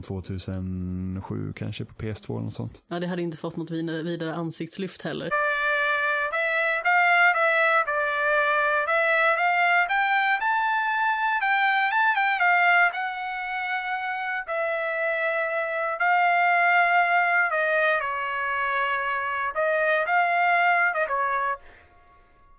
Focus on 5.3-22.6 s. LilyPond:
\new Staff \with { instrumentName = "trumpet" } { \time 4/4 \tempo 4 = 118 d''2 e''4 f''4 | e''4 d''2 e''4 | f''4 g''4 a''2 | g''4 a''8 g''8 f''4 fis''4~ |
fis''2 e''2~ | e''4 f''2. | dis''4 cis''2. | dis''4 f''4.~ f''16 dis''16 cis''4 | }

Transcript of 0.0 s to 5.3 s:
2007 kanske på PS2 eller något sånt. Ja, det hade inte fått något vidare, ansiktslyft heller.